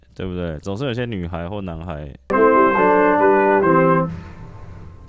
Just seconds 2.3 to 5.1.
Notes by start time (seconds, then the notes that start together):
2.30 A3 C4 E4 C5
2.54 G3
2.75 F#3 D4 A4
3.18 G3 G4 B4
3.61 E3 C4 C5